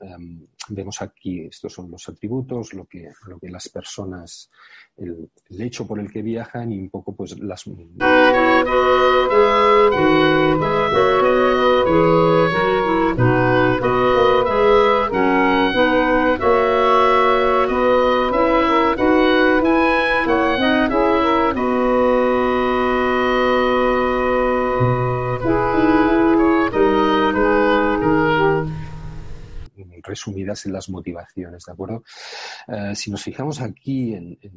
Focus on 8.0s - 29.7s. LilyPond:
<<
  \new Staff \with { instrumentName = "oboe" } { \time 4/4 \tempo 4 = 93 b'8 cis''8 dis''4 e''4 fis''4 | e''4 dis''4 cis''2 | b'4 dis''4 e''4 fis''4~ | fis''4 e''2 dis''4 |
e''4 fis''4 gis''4 fis''4 | e''4 dis''2.~ | dis''2. b'4~ | b'8 cis''8 dis''4 b'4 ais'4 | }
  \new Staff \with { instrumentName = "saxophone" } { \time 4/4 fis'4 b'2.~ | b'8 cis''4 b'4. ais'4 | fis'4 b'2 ais'4 | b'4 cis''2 b'4~ |
b'8 ais'8 b'2 cis''8 dis''8 | gis'8 ais'8 b'2.~ | b'2. gis'4~ | gis'4 ais'4 gis'4. g'8 | }
  \new Staff \with { instrumentName = "clarinet" } { \time 4/4 dis'8 e'8 fis'4 gis'4 fis'4 | gis'8 fis'4. gis'4 fis'8 e'8 | dis'4 fis'4 gis'4 cis'4 | dis'4 fis'2. |
e'4 fis'4 e'4. dis'8 | e'4 fis'2.~ | fis'2. e'4~ | e'4 dis'2. | }
  \new Staff \with { instrumentName = "tuba" } { \time 4/4 b2 gis4 dis4 | gis8 ais8 b4 e4 fis4 | b,4 b8 ais8 gis4 fis4 | b4 ais2 b4 |
cis'4 dis'4 e'4 ais8 c'8 | cis'4 b2.~ | b2 b,4 e'8 dis'8 | e'4 g4 gis4 dis4 | }
>>